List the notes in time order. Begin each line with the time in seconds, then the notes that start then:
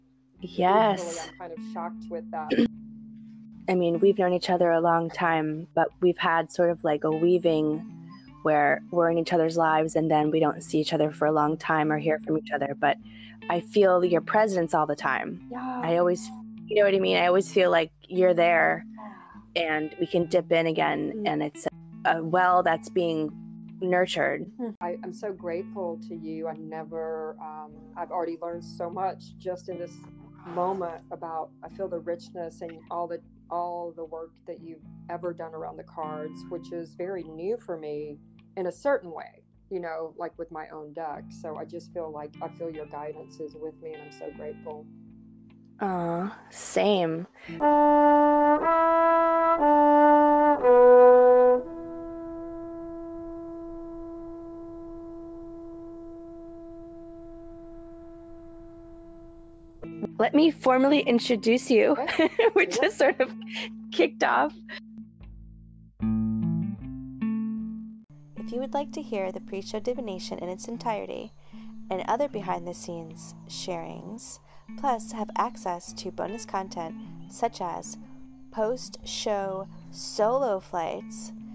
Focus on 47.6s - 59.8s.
47.60 D4
48.61 E4
49.59 D4
50.59 B3
51.58 E4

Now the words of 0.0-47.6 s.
Yes. I'm kind of shocked with that. I mean, we've known each other a long time, but we've had sort of like a weaving where we're in each other's lives and then we don't see each other for a long time or hear from each other. But I feel your presence all the time. Yeah. I always, you know what I mean? I always feel like you're there and we can dip in again Mm. and it's a well that's being nurtured. I, I'm so grateful to you. I never, um, I've already learned so much just in this moment about. I feel the richness and all the all the work that you've ever done around the cards, which is very new for me in a certain way. You know, like with my own deck. So I just feel like I feel your guidance is with me, and I'm so grateful. Aw, same.